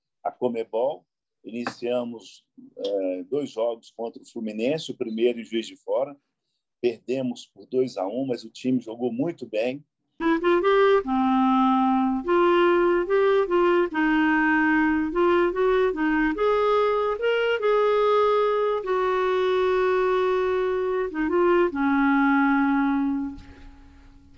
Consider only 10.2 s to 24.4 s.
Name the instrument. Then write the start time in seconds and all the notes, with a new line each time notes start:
clarinet
10.20 E4
10.41 F4
10.61 G4
11.04 C4
12.24 F4
13.06 G4
13.47 F4
13.91 D#4
15.11 F4
15.52 F#4
15.92 D#4
16.35 G#4
17.18 A#4
17.59 G#4
18.83 F#4
21.10 D#4
21.29 F4
21.70 C#4